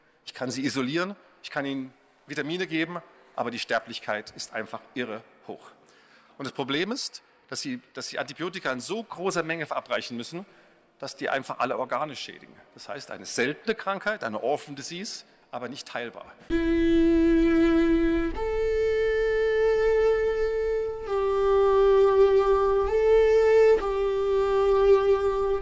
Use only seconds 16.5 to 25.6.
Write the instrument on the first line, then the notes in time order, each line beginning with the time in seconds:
viola
16.50 E4
18.35 A4
21.07 G4
22.88 A4
23.80 G4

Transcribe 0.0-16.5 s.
Ich kann sie isolieren, ich kann ihnen Vitamine geben, aber die Sterblichkeit ist einfach irre hoch. Und das Problem ist, dass sie, dass sie Antibiotika in so großer Menge verabreichen müssen, dass die einfach alle Organe schädigen. Das heißt, eine seltene Krankheit, eine Orphan Disease, aber nicht heilbar.